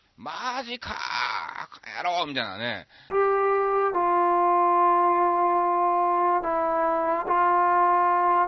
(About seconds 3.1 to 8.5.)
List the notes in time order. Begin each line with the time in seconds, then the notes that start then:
3.10 G4
3.93 F4
6.42 E4
7.27 F4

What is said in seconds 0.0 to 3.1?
マジかーやろうみたいなね、